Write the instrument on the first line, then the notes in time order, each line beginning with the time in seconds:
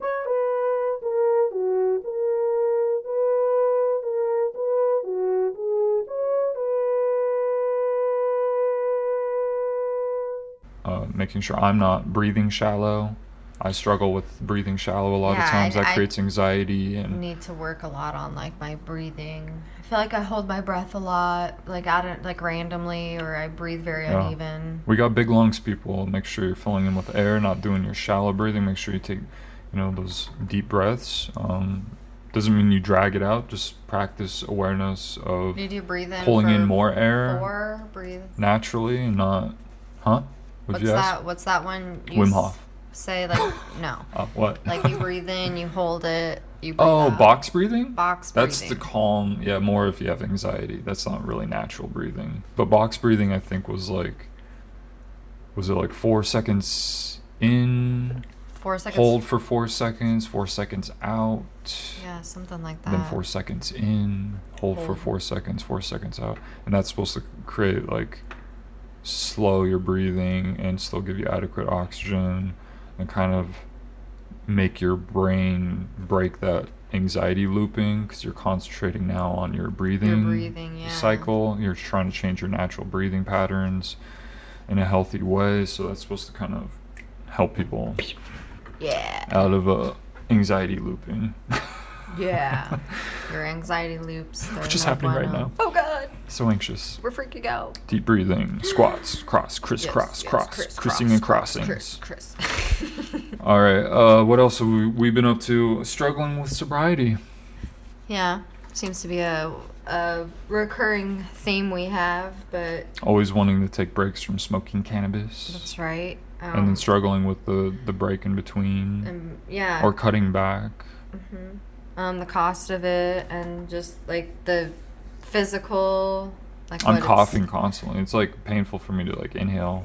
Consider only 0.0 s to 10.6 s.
horn
0.00 C#5
0.25 B4
1.02 A#4
1.51 F#4
2.04 A#4
3.04 B4
4.02 A#4
4.54 B4
5.03 F#4
5.54 G#4
6.07 C#5
6.55 B4